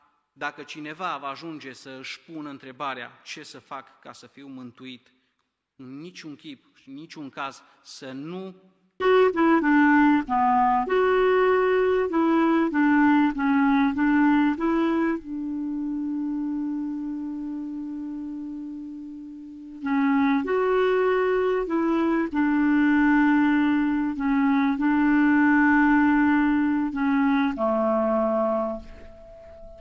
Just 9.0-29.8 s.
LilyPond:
\new Staff \with { instrumentName = "clarinet" } { \time 4/4 \tempo 4 = 97 fis'8 e'8 d'4 b4 fis'4~ | fis'4 e'4 d'4 cis'4 | d'4 e'4 d'2~ | d'1~ |
d'4. cis'4 fis'4.~ | fis'8 e'4 d'2~ d'8~ | d'8 cis'4 d'2~ d'8~ | d'4 cis'4 a2 | }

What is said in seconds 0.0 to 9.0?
dacă cineva va ajunge să își pună întrebarea ce să fac ca să fiu mântuit, în niciun chip și în niciun caz să nu,